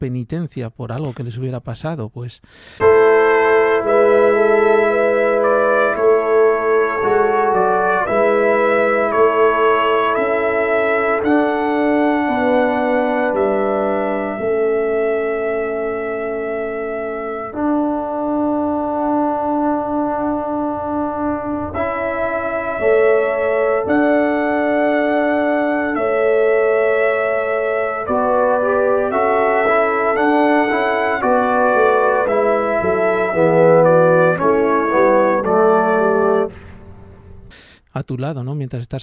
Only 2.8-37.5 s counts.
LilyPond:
<<
  \new Staff \with { instrumentName = "trumpet" } { \time 4/4 \tempo 4 = 57 c''4 e''4. d''8 cis''4~ | cis''8 d''8 e''4 cis''4 e''4 | fis''2 e''2~ | e''2 fis''2~ |
fis''2 e''2 | fis''2 e''2 | d''4 e''4 fis''4 d''4 | e''4. d''8 cis''4 d''4 | }
  \new Staff \with { instrumentName = "horn" } { \time 4/4 a'4 b'8 a'8 b'4 a'4~ | a'4 b'4 a'2~ | a'4 b'2 a'4~ | a'1~ |
a'2. cis''4 | d''2 cis''2 | b'4 a'2 b'4~ | b'8 a'8 gis'8 fis'8 e'4 a'8 g'8 | }
  \new Staff \with { instrumentName = "trombone" } { \time 4/4 e'1 | fis'4 e'2. | d'2. cis'4~ | cis'2 d'2~ |
d'2 e'4 a'4~ | a'1 | fis'8 g'8 fis'8 e'8 d'8 e'8 fis'4 | e'4 b4 cis'8 b8 a4 | }
  \new Staff \with { instrumentName = "tuba" } { \time 4/4 a4 gis2 a4 | gis8 fis8 gis4 a4 cis'4 | d'4 b4 g4 a4~ | a2 d'2~ |
d'2 cis'4 a4 | d'2 a2 | b4 cis'4 d'8 cis'8 b8 a8 | gis8 fis8 e4 a8 g8 fis4 | }
>>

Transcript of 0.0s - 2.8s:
penitencia por algo que les hubiera pasado, pues